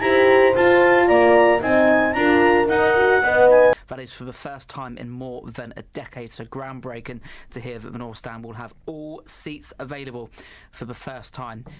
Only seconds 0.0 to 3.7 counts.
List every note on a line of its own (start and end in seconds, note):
0.00 0.54 E4
0.00 0.54 G4
0.00 1.06 C5
0.00 0.54 A#5
0.55 1.60 F4
0.55 1.09 F4
0.55 1.07 A5
1.06 1.61 A#3
1.06 1.60 D5
1.06 1.60 A#5
1.60 2.14 C4
1.60 2.13 D#4
1.60 2.14 D#5
1.60 2.12 G#5
2.12 2.68 D4
2.12 2.65 F4
2.12 3.23 A#4
2.12 2.66 A#5
2.65 2.92 D#4
2.65 3.22 D#4
2.65 3.48 F#5
2.96 3.23 F#4
3.22 3.73 B3
3.22 3.73 B4
3.22 3.73 D#5
3.50 3.73 G#5